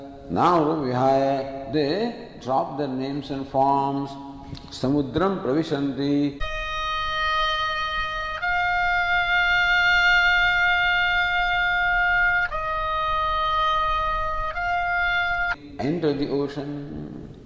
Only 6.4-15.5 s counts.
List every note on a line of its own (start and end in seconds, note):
6.40 8.41 D#5
8.41 12.47 F5
12.51 14.54 D#5
14.54 15.54 F5